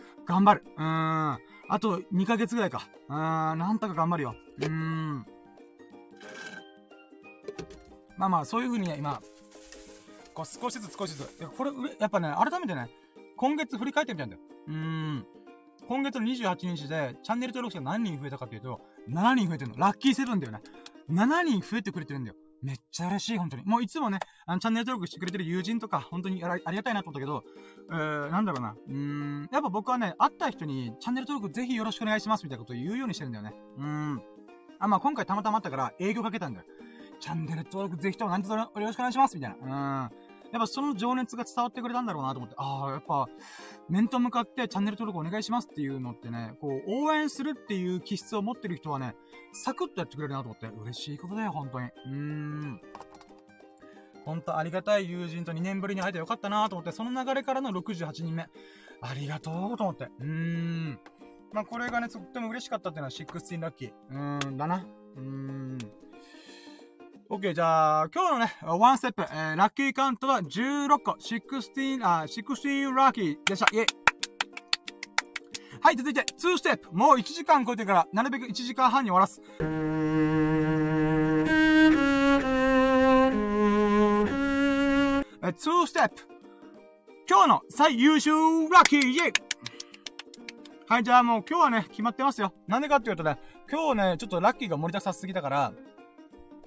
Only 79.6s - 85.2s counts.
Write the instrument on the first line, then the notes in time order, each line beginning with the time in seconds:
cello
79.60 D#3
81.46 D#4
81.94 C#4
82.41 C4
83.32 G#3
84.30 C#4